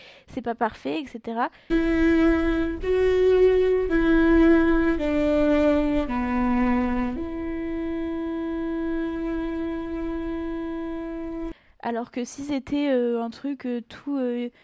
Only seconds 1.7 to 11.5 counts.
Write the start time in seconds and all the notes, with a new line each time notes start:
1.70 E4
2.82 F#4
3.89 E4
4.98 D4
6.07 B3
7.16 E4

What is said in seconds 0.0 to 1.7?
c'est pas parfait, etc.